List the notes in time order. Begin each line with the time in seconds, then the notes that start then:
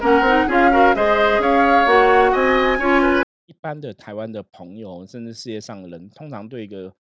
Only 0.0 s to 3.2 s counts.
0.00 A#3 C#4 A#4 F#5
0.21 C4
0.27 D#4
0.47 C#4 F4 G#4 F5
0.71 F#4 A#4
0.95 G#3 G#4 C5 D#5
1.38 C#4 C#5 F5
1.86 A#3 F#4 F#5
2.31 C4 D#5 G#5
2.78 C#4 F4 C#5
3.02 B4